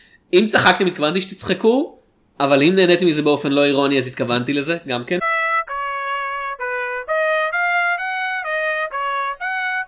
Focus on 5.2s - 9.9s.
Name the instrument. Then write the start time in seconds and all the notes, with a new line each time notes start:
trumpet
5.20 E5
5.68 C#5
6.58 B4
7.07 D#5
7.52 F5
7.98 F#5
8.43 D#5
8.91 C#5
9.39 F#5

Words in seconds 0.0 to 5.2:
אם צחקתם התכוונתי שתצחקו אבל אם נהניתי מזה באופן לא אירוני אז התכוונתי לזה גם כן.